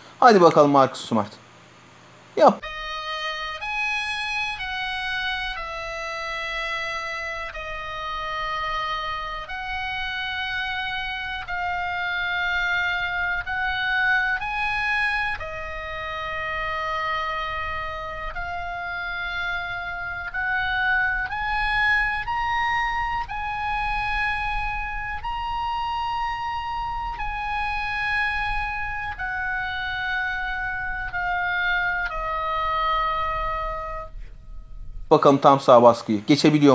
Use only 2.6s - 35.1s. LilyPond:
\new Staff \with { instrumentName = "oboe" } { \time 4/4 \tempo 4 = 61 dis''4 gis''4 fis''4 e''4~ | e''4 dis''2 fis''4~ | fis''4 f''2 fis''4 | gis''4 dis''2. |
f''2 fis''4 gis''4 | ais''4 gis''2 ais''4~ | ais''4 gis''2 fis''4~ | fis''4 f''4 dis''2 | }